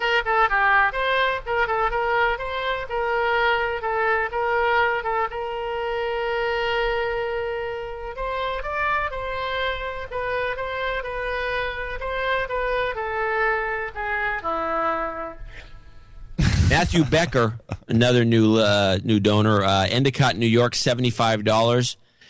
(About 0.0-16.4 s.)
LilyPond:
\new Staff \with { instrumentName = "oboe" } { \time 4/4 \tempo 4 = 125 ais'8 a'8 g'4 c''4 ais'8 a'8 | ais'4 c''4 ais'2 | a'4 ais'4. a'8 ais'4~ | ais'1~ |
ais'4 c''4 d''4 c''4~ | c''4 b'4 c''4 b'4~ | b'4 c''4 b'4 a'4~ | a'4 gis'4 e'2 | }